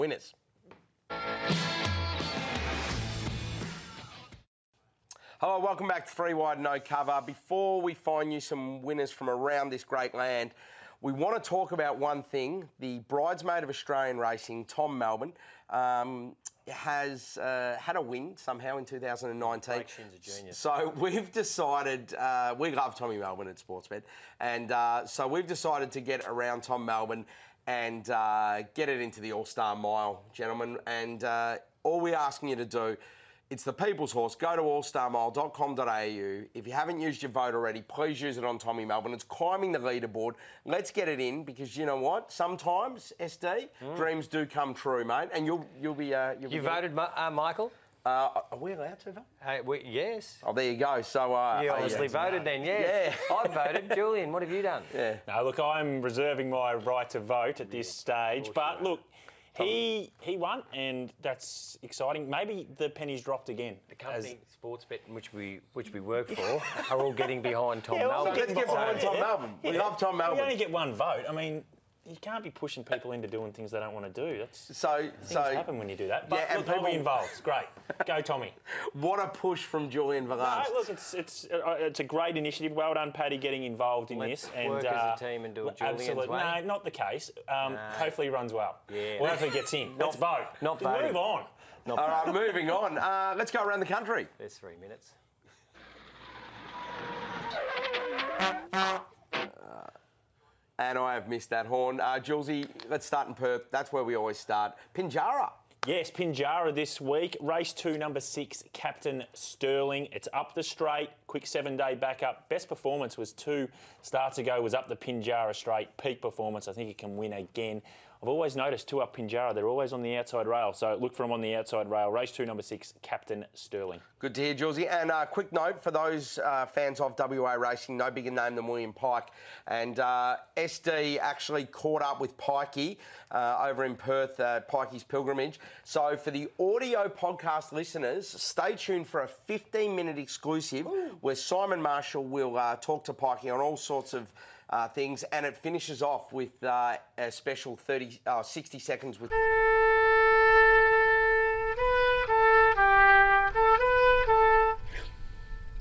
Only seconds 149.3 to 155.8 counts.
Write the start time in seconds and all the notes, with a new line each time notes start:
149.30 A4
151.76 B4
152.27 A4
152.75 G4
153.54 A4
153.78 B4
154.27 A4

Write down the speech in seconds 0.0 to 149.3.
winners. Hello, welcome back to Three Wide No Cover. Before we find you some winners from around this great land, we want to talk about one thing. The bridesmaid of Australian racing, Tom Melbourne, um, has uh, had a win somehow in 2019. So we've decided, uh, we love Tommy Melbourne at Sportsbet, and uh, so we've decided to get around Tom Melbourne and uh, get it into the All Star Mile, gentlemen. And uh, all we're asking you to do it's the people's horse. Go to allstarmile.com.au. If you haven't used your vote already, please use it on Tommy Melbourne. It's climbing the leaderboard. Let's get it in because you know what? Sometimes SD mm. dreams do come true, mate. And you'll you'll be. Uh, you'll you be voted, uh, Michael. Uh, are we allowed to vote? Hey, we, yes. Oh, there you go. So uh, you obviously yeah, voted then, yes. Yeah. I voted. Julian, what have you done? Yeah. No, look, I'm reserving my right to vote at this stage. But look, he he won, and that's exciting. Maybe the pennies dropped again. The company as... Sportsbet, which we which we work for, are all getting behind Tom yeah, Melbourne. Let's get behind Tom Melbourne. We love Tom Melbourne. We only get one vote. I mean, you can't be pushing people into doing things they don't want to do. That's so. Things so happen when you do that. But yeah, look, people... I'll involved. It's great. Go, Tommy. what a push from Julian Valance. No, look, it's it's uh, it's a great initiative. Well done, Paddy, getting involved in Let's this. And work uh, as a team and do it Julian's absolutely. way. No, not the case. Um, no. Hopefully, he runs well. Yeah. Well, hopefully, he gets in. Let's vote. Not vote. Move on. Not All right, moving on. Uh, let's go around the country. There's three minutes. And I have missed that horn. Uh, Julesy, let's start in Perth. That's where we always start. Pinjarra. Yes, Pinjarra this week. Race two, number six, Captain Sterling. It's up the straight, quick seven day backup. Best performance was two starts ago, was up the Pinjarra straight. Peak performance. I think it can win again. I've always noticed two up Pinjarra, they're always on the outside rail. So look for them on the outside rail. Race two, number six, Captain Sterling. Good to hear, Julesy. And a uh, quick note for those uh, fans of WA racing, no bigger name than William Pike. And uh, SD actually caught up with Pikey uh, over in Perth, uh, Pikey's pilgrimage. So for the audio podcast listeners, stay tuned for a 15 minute exclusive Ooh. where Simon Marshall will uh, talk to Pikey on all sorts of uh, things, and it finishes off with uh, a special 30, uh, 60 seconds with